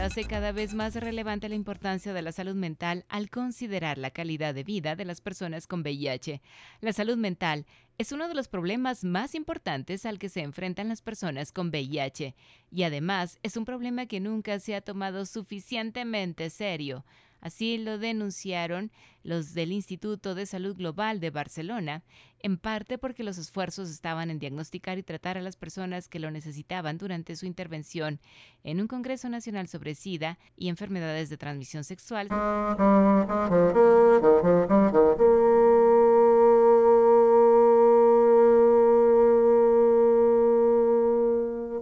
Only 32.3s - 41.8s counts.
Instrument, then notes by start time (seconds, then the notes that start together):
bassoon
32.30 G#3
32.77 G3
33.28 G#3
33.49 F3
33.73 A#3
34.20 D#3
34.42 F3
34.68 G3
34.91 D#3
35.17 A#3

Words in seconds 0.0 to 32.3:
hace cada vez más relevante la importancia de la salud mental al considerar la calidad de vida de las personas con VIH. La salud mental es uno de los problemas más importantes al que se enfrentan las personas con VIH y además es un problema que nunca se ha tomado suficientemente serio. Así lo denunciaron los del Instituto de Salud Global de Barcelona, en parte porque los esfuerzos estaban en diagnosticar y tratar a las personas que lo necesitaban durante su intervención en un Congreso Nacional sobre SIDA y enfermedades de transmisión sexual